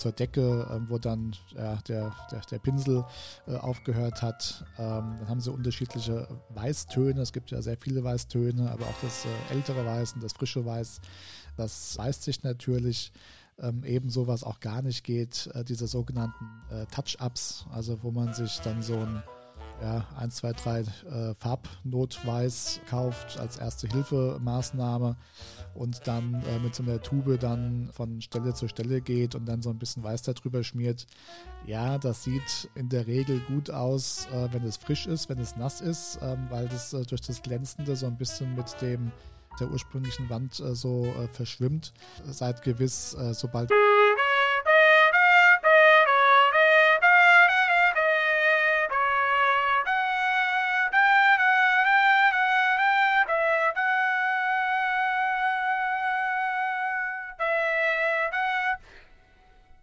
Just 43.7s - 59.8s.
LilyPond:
\new Staff \with { instrumentName = "trumpet" } { \time 4/4 \tempo 4 = 127 gis'4 cis''4 dis''4 f''4 | dis''4 cis''4 dis''4 f''4 | fis''8 f''8 dis''2 cis''4~ | cis''4 fis''2~ fis''16 g''8.~ |
g''16 fis''4 g''4 fis''4 g''8.~ | g''16 e''4 fis''2~ fis''8.~ | fis''1~ | fis''4 e''2 fis''4 | }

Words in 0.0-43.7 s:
zur, Decke, ähm, wo dann ja, der, der, der Pinsel äh, aufgehört hat. Ähm, dann haben sie unterschiedliche Weißtöne. Es gibt ja sehr viele Weißtöne, aber auch das äh, ältere Weiß und das frische Weiß. Das weist sich natürlich. Ähm, ebenso, was auch gar nicht geht, äh, diese sogenannten äh, Touch-Ups, also wo man sich dann so ein ja, 1, 2, 3 äh, Farbnotweiß kauft als erste Hilfemaßnahme und dann äh, mit so einer Tube dann von Stelle zu Stelle geht und dann so ein bisschen Weiß darüber schmiert. Ja, das sieht in der Regel gut aus, äh, wenn es frisch ist, wenn es nass ist, ähm, weil das äh, durch das Glänzende so ein bisschen mit dem der ursprünglichen Wand äh, so äh, verschwimmt. Seid gewiss, äh, sobald